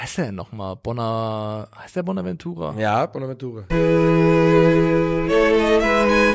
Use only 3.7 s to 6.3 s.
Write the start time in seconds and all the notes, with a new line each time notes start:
3.70 E3 E4 G#4 B4
5.27 A3 A4 C#5
5.59 D#5
5.79 G#3 B4 E5
6.04 D#4 G#5